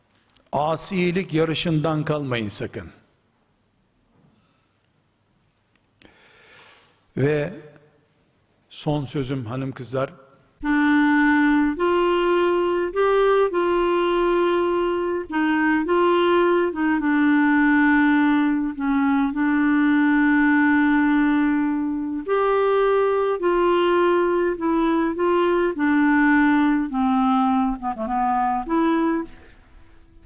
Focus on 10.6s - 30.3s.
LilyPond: \new Staff \with { instrumentName = "clarinet" } { \time 4/4 \tempo 4 = 103 d'2 f'2 | g'4 f'2. | dis'4 f'4. dis'8 d'4~ | d'2 cis'4 d'4~ |
d'1 | g'2 f'2 | e'4 f'4 d'2 | c'4. b16 a16 b4 e'4 | }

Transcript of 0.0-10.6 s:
asilik yarışından kalmayın sakın. Ve son sözüm hanım kızlar